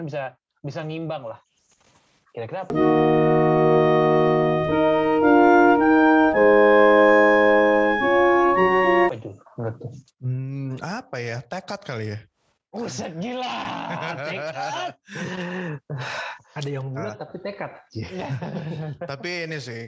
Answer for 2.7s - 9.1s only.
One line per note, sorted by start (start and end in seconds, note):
2.70 4.64 D#3
2.70 4.65 A#3
2.70 4.67 F#4
2.70 5.21 D#5
4.66 5.22 D#4
4.66 6.33 A#4
5.21 5.77 D4
5.21 5.77 F4
5.21 5.77 F5
5.77 7.99 D#4
5.77 6.33 D#4
5.77 6.32 G5
6.32 8.00 G#3
6.32 7.98 C5
6.32 8.55 G#5
7.98 8.56 C#4
7.98 8.56 F4
7.98 9.09 C#5
8.55 9.09 F#3
8.55 8.83 F#4
8.55 9.09 A#5
8.83 9.09 F4